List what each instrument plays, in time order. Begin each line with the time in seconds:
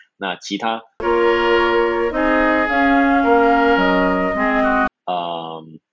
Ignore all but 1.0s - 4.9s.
1.00 bassoon A#3, clarinet F4, oboe A#4, flute C#5
2.10 bassoon C4, clarinet D#4, oboe G#4, flute D#5
2.68 bassoon C#4, clarinet C#4, flute F5
3.23 bassoon A#3, oboe A#4
3.76 bassoon F#3, flute D#5
4.34 bassoon G#3, clarinet C4, oboe G#4
4.63 oboe F#4